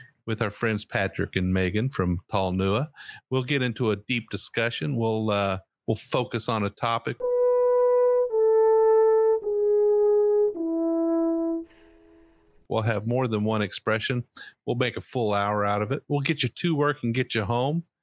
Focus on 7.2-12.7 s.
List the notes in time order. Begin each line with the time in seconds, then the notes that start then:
7.20 B4
8.30 A4
9.42 G#4
10.54 E4